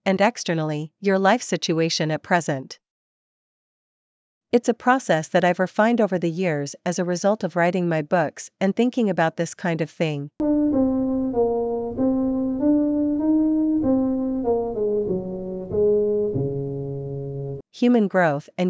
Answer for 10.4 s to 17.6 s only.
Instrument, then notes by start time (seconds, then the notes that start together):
tuba
10.40 D4
10.72 C4
11.33 A#3
11.97 C4
12.59 D4
13.19 D#4
13.83 C4
14.44 A#3
14.75 G#3
15.07 F#3
15.70 G#3
16.34 C#3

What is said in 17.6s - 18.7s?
human growth and